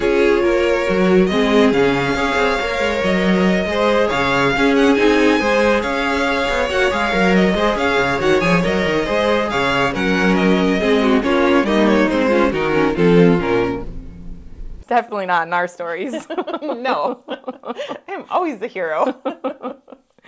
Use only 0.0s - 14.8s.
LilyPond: <<
  \new Staff \with { instrumentName = "violin" } { \time 4/4 \tempo 4 = 139 cis''2. dis''4 | f''2. dis''4~ | dis''4. f''4. fis''8 gis''8~ | gis''4. f''2 fis''8 |
f''4 dis''4 f''4 fis''8 gis''8 | dis''2 f''4 fis''4 | dis''2 cis''4 dis''8 cis''8 | c''4 ais'4 a'4 ais'4 | }
  \new Staff \with { instrumentName = "violin" } { \time 4/4 gis'4 ais'2 gis'4~ | gis'4 cis''2.~ | cis''8 c''4 cis''4 gis'4.~ | gis'8 c''4 cis''2~ cis''8~ |
cis''4. c''8 cis''2~ | cis''4 c''4 cis''4 ais'4~ | ais'4 gis'8 fis'8 f'4 dis'4~ | dis'8 f'8 fis'4 f'2 | }
  \new Staff \with { instrumentName = "viola" } { \time 4/4 f'2 fis'4 c'4 | cis'4 gis'4 ais'2~ | ais'8 gis'2 cis'4 dis'8~ | dis'8 gis'2. fis'8 |
gis'8 ais'4 gis'4. fis'8 gis'8 | ais'4 gis'2 cis'4~ | cis'4 c'4 cis'4 ais4 | c'8 cis'8 dis'8 cis'8 c'4 cis'4 | }
  \new Staff \with { instrumentName = "cello" } { \time 4/4 cis'4 ais4 fis4 gis4 | cis4 cis'8 c'8 ais8 gis8 fis4~ | fis8 gis4 cis4 cis'4 c'8~ | c'8 gis4 cis'4. b8 ais8 |
gis8 fis4 gis8 cis'8 cis8 dis8 f8 | fis8 dis8 gis4 cis4 fis4~ | fis4 gis4 ais4 g4 | gis4 dis4 f4 ais,4 | }
>>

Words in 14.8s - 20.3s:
definitely not in our stories. no. I'm always the hero.